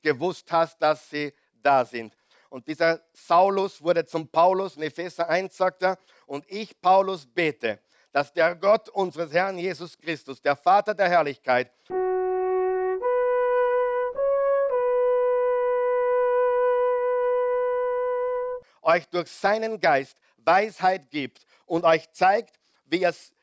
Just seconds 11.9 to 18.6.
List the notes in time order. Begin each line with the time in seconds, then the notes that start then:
11.90 F#4
13.01 B4
14.15 C#5
14.69 B4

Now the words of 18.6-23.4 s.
euch durch seinen Geist Weisheit gibt und euch zeigt, wie, es,